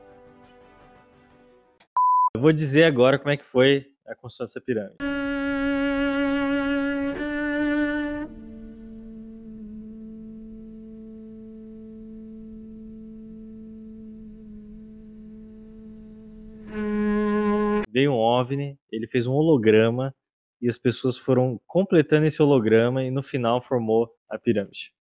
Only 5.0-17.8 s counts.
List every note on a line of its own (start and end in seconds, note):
5.00 7.14 C#4
7.17 8.24 D4
8.24 16.76 A3
16.76 17.83 G#3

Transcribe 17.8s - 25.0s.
Veio um OVNI, ele fez um holograma e as pessoas foram completando esse holograma e no final formou a pirâmide.